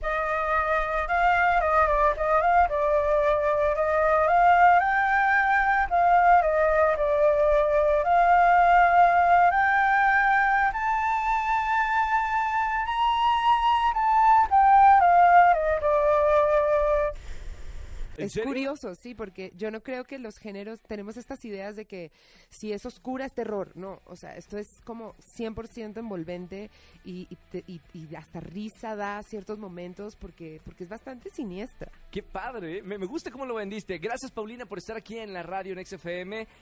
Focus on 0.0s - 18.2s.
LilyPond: \new Staff \with { instrumentName = "flute" } { \time 4/4 \tempo 4 = 112 dis''2 f''4 dis''8 d''8 | dis''8 f''8 d''2 dis''4 | f''4 g''2 f''4 | dis''4 d''2 f''4~ |
f''4.~ f''16 g''2~ g''16 | a''1 | ais''2 a''4 g''4 | f''4 dis''8 d''2~ d''8 | }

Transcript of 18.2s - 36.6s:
¿En Es serio? curioso, sí, porque yo no creo que los géneros tenemos estas ideas de que si es oscura es terror, no, o sea, esto es como 100% envolvente y, y te- y- y hasta risa da ciertos momentos porque, porque es bastante siniestra. Qué padre, ¿eh? me, me gusta cómo lo vendiste. Gracias, Paulina, por estar aquí en la radio en XFM.